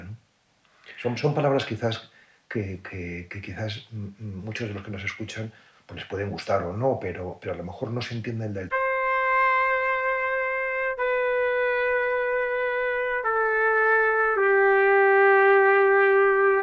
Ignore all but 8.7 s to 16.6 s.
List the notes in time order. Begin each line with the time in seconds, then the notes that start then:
8.71 C5
10.97 B4
13.23 A4
14.36 G4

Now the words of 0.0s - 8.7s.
¿no? Son, son palabras quizás que, que, quizás muchos de los que nos escuchan pues les pueden gustar o no, pero, pero a lo mejor no se entienden del